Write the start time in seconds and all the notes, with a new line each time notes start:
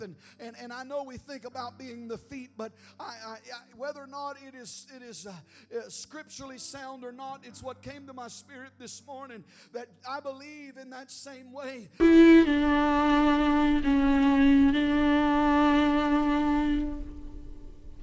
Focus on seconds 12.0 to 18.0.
12.00 E4
12.45 D4
13.83 C#4
14.73 D4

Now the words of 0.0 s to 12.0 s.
And and, and i know we think about being the feet but I, I, I whether or not it is it is uh, uh, scripturally sound or not it's what came to my spirit this morning that i believe in that same way.